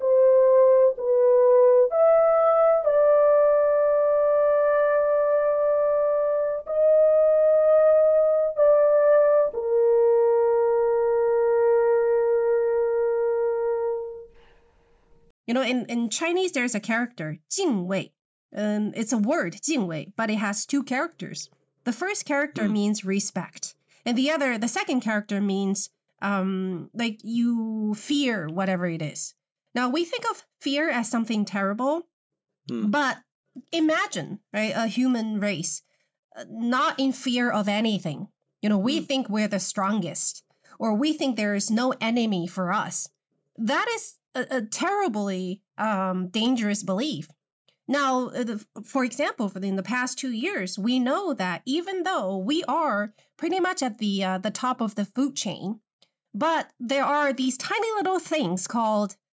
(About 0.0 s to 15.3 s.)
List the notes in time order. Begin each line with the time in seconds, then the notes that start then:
0.00 C5
0.97 B4
1.90 E5
2.84 D5
6.66 D#5
8.56 D5
9.53 A#4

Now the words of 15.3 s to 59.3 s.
You know, in, in Chinese, there's a character, 敬畏. Um, it's a word, 敬畏, but it has two characters. The first character Hmm. means respect, and the other, the second character means um, like you fear whatever it is. Now we think of fear as something terrible, Hmm. but imagine, right, a human race uh, not in fear of anything. You know, we think we're the strongest, or we think there is no enemy for us. That is a, a terribly um, dangerous belief. Now, uh, the, for example, for the, in the past two years, we know that even though we are pretty much at the uh, the top of the food chain, but there are these tiny little things called